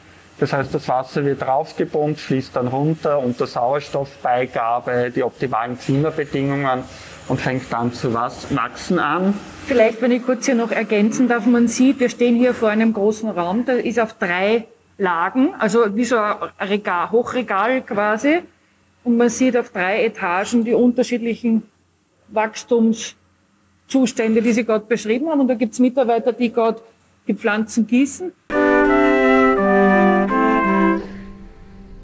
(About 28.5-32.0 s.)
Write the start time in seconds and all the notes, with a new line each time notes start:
28.50 B3 D4 G4 D5
28.85 C4 E5
29.19 C4
29.56 G3 B3 D5
29.92 F4
30.27 A3 C4 E4 C5
30.62 G3 E4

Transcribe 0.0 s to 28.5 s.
Das heißt, das Wasser wird draufgepumpt, fließt dann runter unter Sauerstoffbeigabe, die optimalen Klimabedingungen und fängt dann zu wachsen an. Vielleicht, wenn ich kurz hier noch ergänzen darf, man sieht, wir stehen hier vor einem großen Raum, der ist auf drei Lagen, also wie so ein Regal, Hochregal quasi. Und man sieht auf drei Etagen die unterschiedlichen Wachstumszustände, die Sie gerade beschrieben haben. Und da gibt's Mitarbeiter, die gerade die Pflanzen gießen.